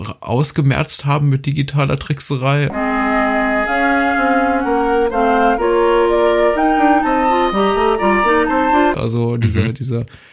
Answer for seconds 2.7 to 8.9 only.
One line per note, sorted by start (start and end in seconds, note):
2.70 3.66 G#3
2.70 3.65 C4
2.70 4.64 G#4
2.70 3.66 D#5
3.65 5.09 C#4
3.65 4.15 C#4
3.65 4.59 F5
4.17 4.64 C4
4.59 5.11 A#3
4.59 5.10 A#4
4.59 5.07 F#5
5.10 5.57 A3
5.10 5.58 C4
5.10 5.57 C5
5.10 5.60 F5
5.57 6.53 A#3
5.57 6.54 F4
5.57 7.01 A#4
5.57 6.08 C#5
6.09 6.57 D5
6.54 6.77 D#4
6.54 7.28 D#4
6.54 7.02 G5
6.77 7.01 D4
7.02 7.51 C4
7.02 7.98 D#5
7.02 7.50 A5
7.28 7.52 F4
7.51 7.74 G3
7.51 7.99 G4
7.51 8.45 A#5
7.74 7.98 A3
7.98 8.23 G3
7.98 8.23 F4
7.98 8.46 D5
8.23 8.47 A#3
8.23 8.72 D#4
8.45 8.71 C4
8.45 8.94 C5
8.45 8.93 A5
8.71 8.94 D4
8.71 8.94 F4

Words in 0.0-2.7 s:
ausgemerzt haben mit digitaler Trickserei.